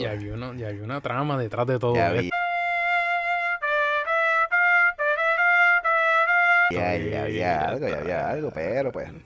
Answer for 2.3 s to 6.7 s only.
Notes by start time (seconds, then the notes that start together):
2.30 F5
3.61 D5
4.05 E5
4.50 F5
4.98 D5
5.17 E5
5.37 F5
5.83 E5
6.26 F5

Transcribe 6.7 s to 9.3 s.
había, ya algo, ya había algo, pero pues,